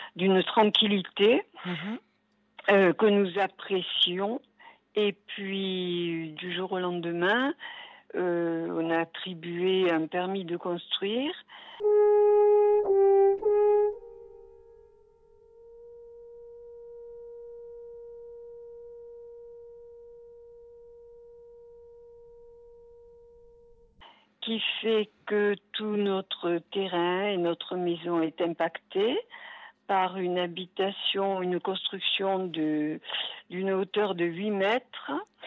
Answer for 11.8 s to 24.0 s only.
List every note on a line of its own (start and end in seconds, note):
11.80 12.83 G#4
12.85 13.37 G4
13.41 13.92 G#4
13.92 24.00 A#4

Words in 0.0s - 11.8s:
d'une tranquillité Mhm. que nous apprécions. Et puis, du jour au lendemain, on a attribué un permis de construire